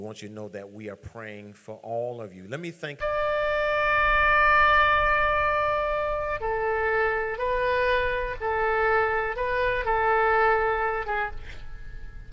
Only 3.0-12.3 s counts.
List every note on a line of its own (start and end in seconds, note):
3.00 6.40 D5
6.40 7.38 A4
7.38 8.35 B4
8.40 9.36 A4
9.36 9.85 B4
9.85 11.06 A4
11.06 11.30 G#4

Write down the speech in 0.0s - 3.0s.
want you to know that we are praying for all of you. Let me thank